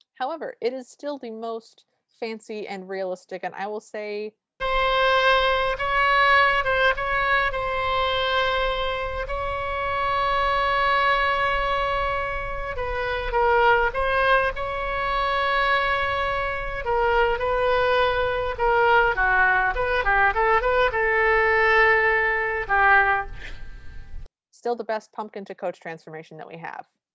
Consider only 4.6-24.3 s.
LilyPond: \new Staff \with { instrumentName = "oboe" } { \time 4/4 \tempo 4 = 103 c''2 cis''4. c''8 | cis''4 c''2. | cis''1~ | cis''2 b'4 ais'4 |
c''4 cis''2.~ | cis''4 ais'4 b'2 | ais'4 fis'4 b'8 g'8 a'8 b'8 | a'2. g'4 | }